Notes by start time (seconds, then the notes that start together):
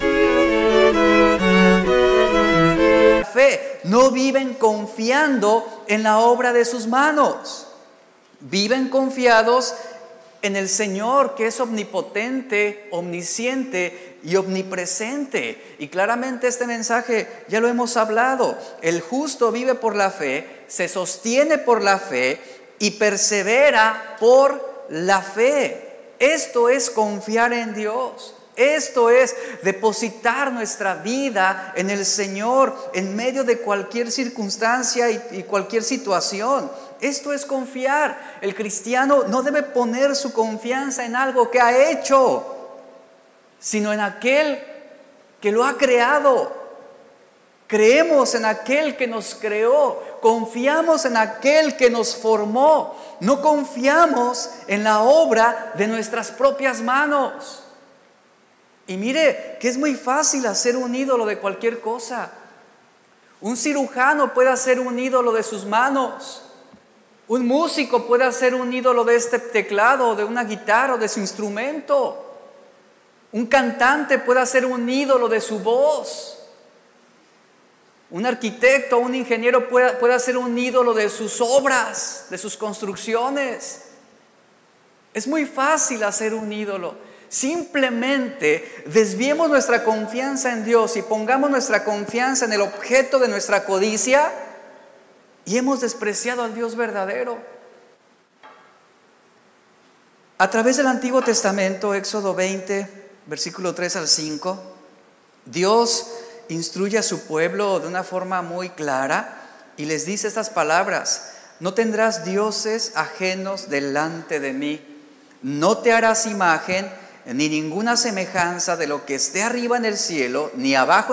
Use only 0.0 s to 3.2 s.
0.00 C#4 E4 G#4 C#5
0.24 B3
0.46 A3 A4
0.69 F#4 D5
0.91 G#3 E4 B4 E5
1.38 F#3 A4 C#5 F#5
1.82 B3 F#4 B4 D#5
2.10 A3
2.29 G#3 E4 E5
2.53 E3
2.76 A3 A4 C5